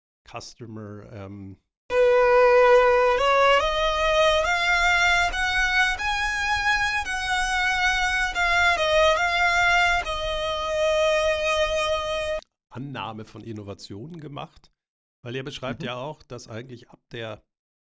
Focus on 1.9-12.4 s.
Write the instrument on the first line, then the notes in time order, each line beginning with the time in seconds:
violin
1.90 B4
3.18 C#5
3.59 D#5
4.44 F5
5.32 F#5
5.98 G#5
7.05 F#5
8.34 F5
8.76 D#5
9.16 F5
10.05 D#5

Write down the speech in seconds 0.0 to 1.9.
Customer ähm,